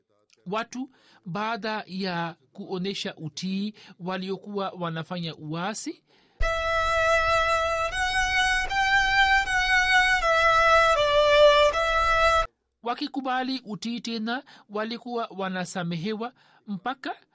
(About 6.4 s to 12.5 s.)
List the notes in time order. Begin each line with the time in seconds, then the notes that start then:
6.42 E5
7.91 F#5
8.69 G5
9.46 F#5
10.21 E5
10.95 D5
11.73 E5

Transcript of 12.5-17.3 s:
wakikubali utii tena walikuwa wanasamehewa mpaka